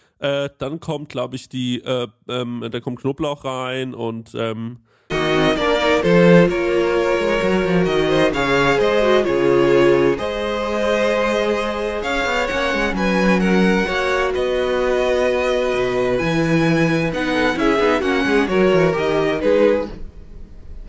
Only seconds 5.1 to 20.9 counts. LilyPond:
<<
  \new Staff \with { instrumentName = "violin" } { \time 4/4 \tempo 4 = 130 dis''4 d''4 c''4 cis''4~ | cis''2 dis''4 f''4 | dis''4 cis''2 dis''4~ | dis''2. f''4 |
fis''4 gis''4 fis''2 | dis''1 | gis''2 fis''4 e''4 | fis''4 cis''4 dis''4 b'4 | }
  \new Staff \with { instrumentName = "violin" } { \time 4/4 fis'4 ais'4 a'4 ais'4~ | ais'2~ ais'8 c''8 cis''4 | c''4 gis'2 c''4~ | c''2. cis''4~ |
cis''4 b'4 ais'4 cis''4 | b'1~ | b'2~ b'8 a'8 gis'4 | fis'8 gis'8 ais'2 gis'4 | }
  \new Staff \with { instrumentName = "viola" } { \time 4/4 ais8 c'8 d'8 dis'8 f'2~ | f'4 fis'2 gis'4~ | gis'8 fis'8 f'2 gis'4~ | gis'1 |
cis'2. fis'4~ | fis'1 | e'2 dis'4 e'8 dis'8 | cis'4 fis'4 g'4 dis'4 | }
  \new Staff \with { instrumentName = "cello" } { \time 4/4 dis4 ais4 f4 ais4~ | ais8 gis8 fis8 f8 dis4 cis4 | gis4 cis2 gis4~ | gis2. cis'8 b8 |
ais8 gis8 fis2 ais4 | b2. b,4 | e2 b4 cis'8 b8 | ais8 gis8 fis8 e8 dis4 gis4 | }
>>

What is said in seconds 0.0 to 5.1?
Äh, dann kommt, glaube ich, die, äh, ähm, da kommt Knoblauch rein und ähm, äh,